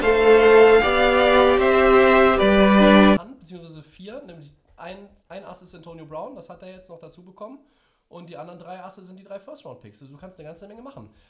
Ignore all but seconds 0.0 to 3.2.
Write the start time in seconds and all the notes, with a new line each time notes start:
0.00 A3 A4 C5 F5
0.81 B3 G4 D5
1.57 C4 C5 E5
2.37 G3 B4 D5
2.79 D4